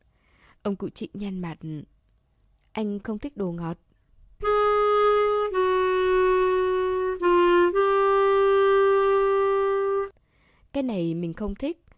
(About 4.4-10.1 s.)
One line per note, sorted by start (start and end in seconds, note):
4.42 5.50 G#4
5.50 7.17 F#4
7.20 7.72 F4
7.72 10.08 G4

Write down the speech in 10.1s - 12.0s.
Cái này mình không thích,